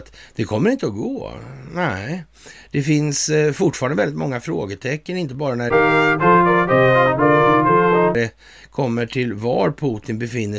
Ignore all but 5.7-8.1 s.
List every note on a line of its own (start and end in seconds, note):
5.70 6.18 D#3
5.70 6.19 G4
5.70 6.19 A#4
5.70 6.19 F5
6.19 6.70 F3
6.19 6.67 F4
6.19 6.44 A4
6.19 6.43 C5
6.44 6.67 A#4
6.44 6.68 D5
6.67 7.16 C3
6.67 6.91 G4
6.67 7.16 C5
6.67 7.17 D#5
6.94 7.05 F4
7.05 7.18 D#4
7.16 7.40 D3
7.16 7.92 F4
7.16 7.66 A#4
7.16 7.64 D5
7.44 7.67 D#3
7.64 8.15 F3
7.64 8.15 A4
7.64 8.13 C5
7.93 8.15 D#4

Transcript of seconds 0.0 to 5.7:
att det kommer inte att gå. Nej, det finns eh, fortfarande väldigt många frågetecken, inte bara när